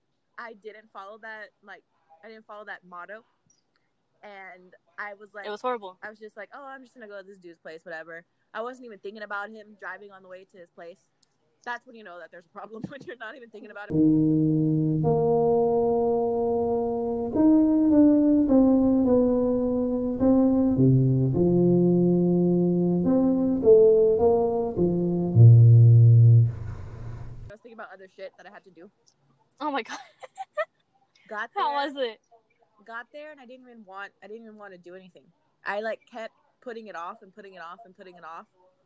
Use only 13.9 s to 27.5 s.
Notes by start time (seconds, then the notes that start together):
13.90 D#3
15.03 A#3
17.35 D#4
17.90 D4
18.48 C4
19.05 B3
20.19 C4
20.76 C3
21.34 F3
23.04 C4
23.62 A3
24.18 A#3
24.76 F3
25.34 A#2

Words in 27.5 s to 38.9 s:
I was thinking about other shit that I had to do. Oh my god. Got there, How was it? got there, and I didn't even want. I didn't even want to do anything. I like kept putting it off and putting it off and putting it off.